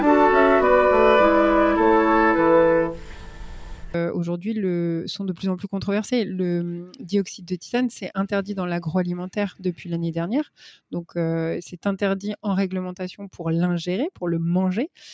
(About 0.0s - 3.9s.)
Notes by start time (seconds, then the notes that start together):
0.00 D4 F#4 A4 A5
0.31 C#4 E5
0.59 B3 B4 D5
0.91 A3
1.18 G#3 E4
1.76 A3 A4 C#5
2.33 E3 B4